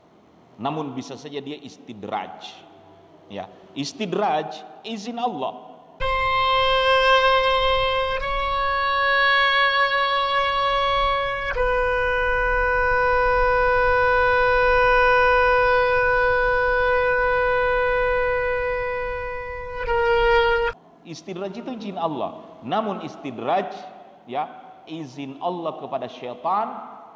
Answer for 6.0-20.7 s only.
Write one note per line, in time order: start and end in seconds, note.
6.00 8.20 C5
8.20 11.54 C#5
11.56 19.86 B4
19.86 20.70 A#4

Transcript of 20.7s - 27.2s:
Istidraj itu izin Allah. Namun istidraj ya izin Allah kepada syaitan